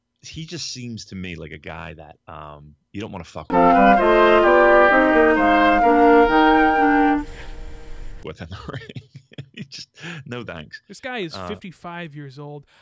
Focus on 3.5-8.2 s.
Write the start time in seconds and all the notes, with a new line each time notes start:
3.50 F3 C4 A4 F5
3.73 G3 B4
3.95 A3 F4 C5 D#5
4.41 B3 G4 D5
4.89 C4 D#4 D#5
5.13 A#3
5.35 G#3 C5 F5
5.81 A#3 D4 A#4
6.27 D#3 D#4 G5
6.77 D4